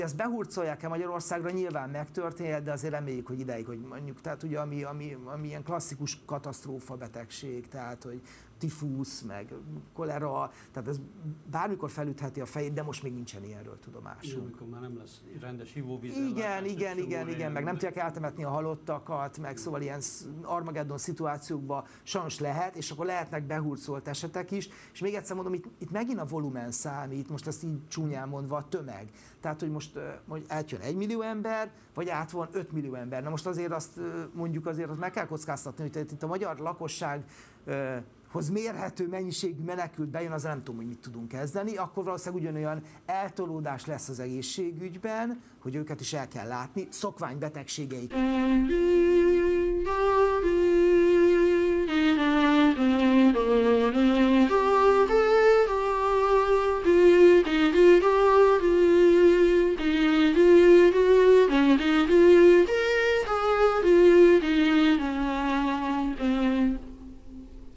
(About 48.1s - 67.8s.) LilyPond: \new Staff \with { instrumentName = "viola" } { \time 4/4 \tempo 4 = 103 c'4 f'2 g'4 | f'2~ f'8 dis'8 d'4 | c'4 ais4 c'4 g'4 | a'4 g'2 f'4 |
dis'8 f'8 g'4 f'2 | dis'4 f'4 fis'4 cis'8 dis'8 | f'4 ais'4 gis'4 f'4 | dis'4 cis'2 c'4 | }